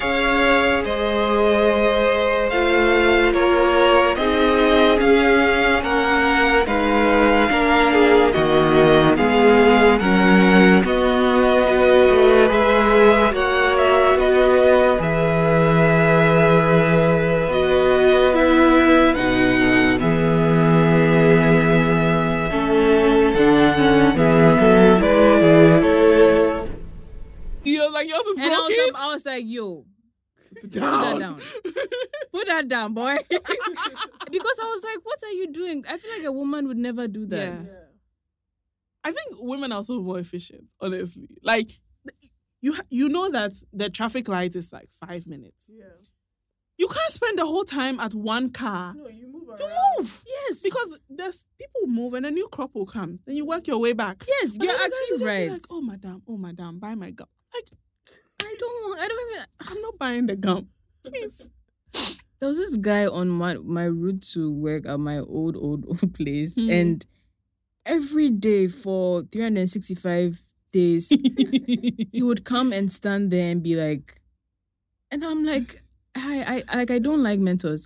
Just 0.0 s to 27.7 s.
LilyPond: <<
  \new Staff \with { instrumentName = "violin" } { \time 4/4 \tempo 4 = 72 f''4 dis''2 f''4 | cis''4 dis''4 f''4 fis''4 | f''2 dis''4 f''4 | fis''4 dis''2 e''4 |
fis''8 e''8 dis''4 e''2~ | e''4 dis''4 e''4 fis''4 | e''1 | fis''4 e''4 d''4 cis''4 | }
  \new Staff \with { instrumentName = "violin" } { \time 4/4 cis''4 c''2. | ais'4 gis'2 ais'4 | b'4 ais'8 gis'8 fis'4 gis'4 | ais'4 fis'4 b'2 |
cis''4 b'2.~ | b'2.~ b'8 a'8 | gis'2. a'4~ | a'4 gis'8 a'8 b'8 gis'8 a'4 | }
  \new Staff \with { instrumentName = "viola" } { \time 4/4 gis'2. f'4~ | f'4 dis'4 cis'2 | dis'4 d'4 ais4 b4 | cis'4 b4 fis'4 gis'4 |
fis'2 gis'2~ | gis'4 fis'4 e'4 dis'4 | b2. cis'4 | d'8 cis'8 b4 e'2 | }
  \new Staff \with { instrumentName = "cello" } { \time 4/4 cis'4 gis2 a4 | ais4 c'4 cis'4 ais4 | gis4 ais4 dis4 gis4 | fis4 b4. a8 gis4 |
ais4 b4 e2~ | e4 b2 b,4 | e2. a4 | d4 e8 fis8 gis8 e8 a4 | }
>>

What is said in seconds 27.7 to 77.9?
You're like yours is And I was, broken. I was like, yo, Put put that down. Put that down, boy. because I was like, what are you doing? I feel like a woman would never do that. Yeah. Yeah. I think women are also more efficient. Honestly, like you you know that the traffic light is like five minutes. Yeah. You can't spend the whole time at one car. No, you move around. You move. Yes. Because there's people move and a new crop will come. Then you work your way back. yes, But you're then the guys will actually right. Like, oh madam, oh madam, buy my gum. Like I don't I don't even. I'm not buying the gum. Please. There was this guy on my, my route to work at my old, old, old place. Mhm. And every day for 365 days, he would come and stand there and be like, and I'm like, I, I like I don't like mentors.